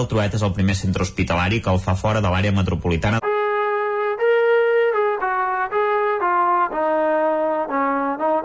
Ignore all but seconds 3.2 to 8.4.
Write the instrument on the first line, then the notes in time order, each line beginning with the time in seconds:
trombone
3.22 G#4
4.18 A#4
4.93 G#4
5.20 F#4
5.71 G#4
6.20 F4
6.71 D#4
7.68 C#4
8.18 D#4